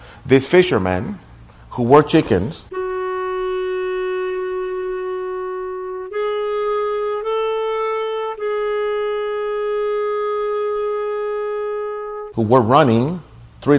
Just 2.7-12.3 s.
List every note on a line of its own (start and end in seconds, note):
2.71 6.10 F#4
6.10 7.23 G#4
7.23 8.36 A4
8.37 12.32 G#4